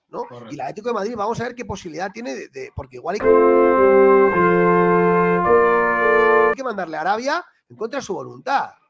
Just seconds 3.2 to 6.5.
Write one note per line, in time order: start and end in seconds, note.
3.20 3.76 A3
3.20 4.31 C4
3.20 3.76 F4
3.20 5.43 C5
3.76 4.32 G3
3.76 4.32 G4
4.32 5.44 F3
4.32 6.54 F4
4.32 5.43 A4
5.43 6.54 A#3
5.43 6.00 A#4
5.43 6.54 D5
6.00 6.54 A4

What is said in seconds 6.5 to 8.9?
que mandarle a Arabia en contra de su voluntad.